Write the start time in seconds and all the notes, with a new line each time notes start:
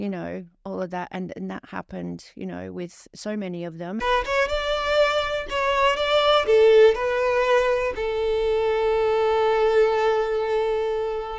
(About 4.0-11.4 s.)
4.00 B4
4.25 C#5
4.48 D5
5.49 C#5
5.96 D5
6.45 A4
6.94 B4
7.95 A4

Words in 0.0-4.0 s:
you know, all of that. And, and that happened, you know, with so many of them.